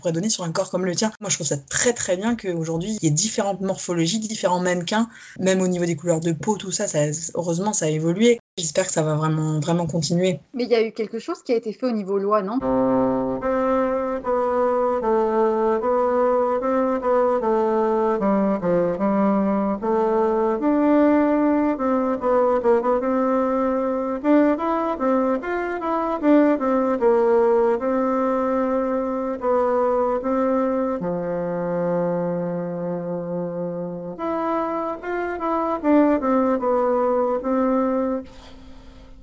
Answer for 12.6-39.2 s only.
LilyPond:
\new Staff \with { instrumentName = "bassoon" } { \time 4/4 \tempo 4 = 75 c4 c'4 b4 a4 | b4 c'8 b8 a4 g8 f8 | g4 a4 d'4. c'8 | b8 ais16 b16 c'4. d'8 e'8 c'8 |
f'8 e'8 d'8 c'8 ais4 c'4~ | c'4 b4 c'4 f4~ | f2. e'4 | f'8 e'8 d'8 c'8 b4 c'4 | }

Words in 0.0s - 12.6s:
pourrait donner sur un corps comme le tien. Moi, je trouve ça très très bien qu'aujourd'hui, il y ait différentes morphologies, différents même au niveau des couleurs de peau, tout ça, ça heureusement, ça a évolué. J'espère que ça va vraiment, vraiment continuer. Mais il y a eu quelque chose qui a été fait au niveau loi, non?